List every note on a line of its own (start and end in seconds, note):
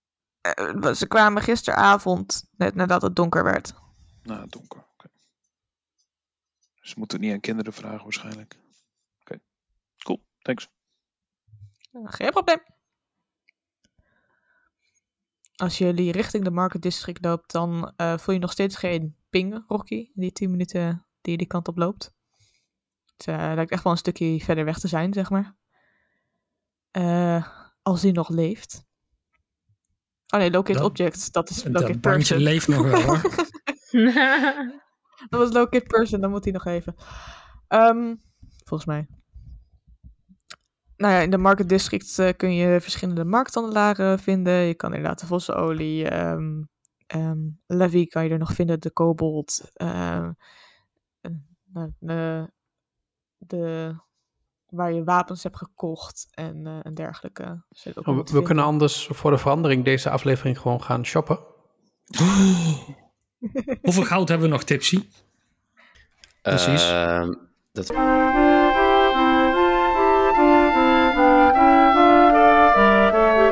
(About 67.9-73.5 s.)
67.90 68.32 C4
67.90 68.30 D#4
67.90 70.33 C5
67.90 69.54 G5
68.32 68.72 D4
68.32 68.73 F4
68.73 69.13 E4
68.73 69.14 G4
69.13 69.51 C4
69.13 69.53 E4
69.51 69.91 F4
69.51 69.93 F4
69.51 71.14 A5
69.94 70.34 E4
69.94 70.34 G4
70.33 70.73 D4
70.33 70.70 F4
70.33 71.53 F5
70.70 71.13 C4
70.70 71.10 E4
71.11 71.52 B3
71.11 71.51 D4
71.11 71.95 G5
71.52 71.92 C#4
71.52 71.92 E4
71.52 72.33 E5
71.92 72.73 D4
71.92 72.31 F4
71.92 72.74 F5
72.31 72.71 A4
72.31 73.12 D5
72.73 73.10 G3
72.73 73.13 A#4
72.73 73.52 E5
73.10 73.50 A3
73.10 73.33 A4
73.10 73.52 C#5
73.36 73.52 G4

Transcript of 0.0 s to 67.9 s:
eh, ze kwamen gisteravond, net nadat het donker werd. Nou, donker. Oké. Dus we moeten het niet aan kinderen vragen waarschijnlijk. Oké. Cool, thanks. Geen probleem. Als jullie richting de Market District loopt, dan eh, voel je nog steeds geen ping, Rocky. in Die 10 minuten die je die kant op loopt. Het eh, lijkt echt wel een stukje verder weg te zijn, zeg maar. Eh, als die nog leeft. Oh nee, locate Dat- object. Dat is locate Dat person. leeft nog wel hoor. Dat was locate person, dan moet hij nog even. Ehm, volgens mij. Nou ja, in de Market District eh, kun je verschillende markthandelaren vinden. Je kan inderdaad de vossenolie, ehm ehm, Levy kan je er nog vinden, de kobold, eh, de, waar je wapens hebt gekocht en, eh, en dergelijke. Zit ook Oh, wel we kunnen anders voor de verandering deze aflevering gewoon gaan shoppen. Hoeveel goud hebben we nog, Tipsy? Precies. Ehm, dat